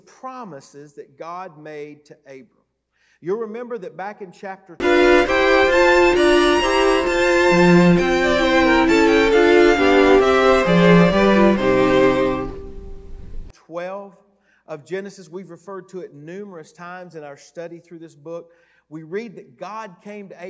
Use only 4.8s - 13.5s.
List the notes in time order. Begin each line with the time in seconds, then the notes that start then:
4.80 D4 F4 B4 F5
5.25 E4 G4 C5 G5
5.67 F4 A5
5.73 F4
6.15 D4 D5 A#5
6.60 E4 G4 C5
7.02 F4 A5
7.51 F3
7.98 C4 G5
8.22 D5
8.38 E4 C5
8.64 A#4
8.88 C#4 A4 A5
9.07 G5
9.32 D4 F4 F5
9.75 B3 D4 G4
10.19 C4 G4 E5
10.44 C5
10.64 F3 G#4 D5
11.11 G3 G4 B4
11.35 F4
11.56 C3 D#4 G4 C5